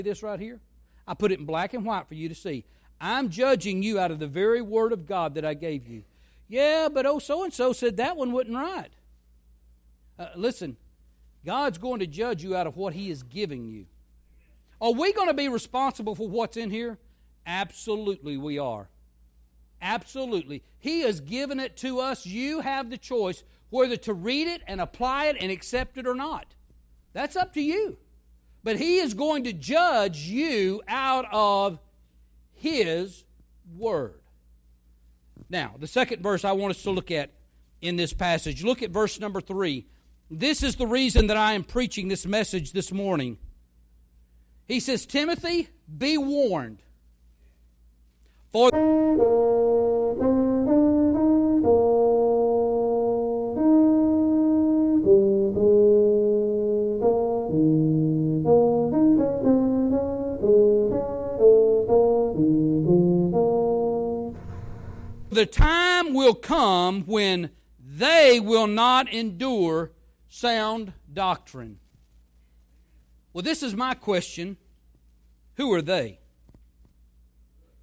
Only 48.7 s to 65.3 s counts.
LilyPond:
\new Staff \with { instrumentName = "tuba" } { \time 4/4 \tempo 4 = 123 dis'4 ais2 c'4 | d'4 dis'4 ais2~ | ais2 dis'2~ | dis'4 g4 gis2~ |
gis4 ais4 dis2 | ais4 dis'8 cis'8 c'4 cis'4 | gis4 cis'4 a4 ais4 | dis4 f4 ais2 | }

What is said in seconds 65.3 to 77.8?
the time will come when they will not endure sound doctrine. Well, this is my question. Who are they?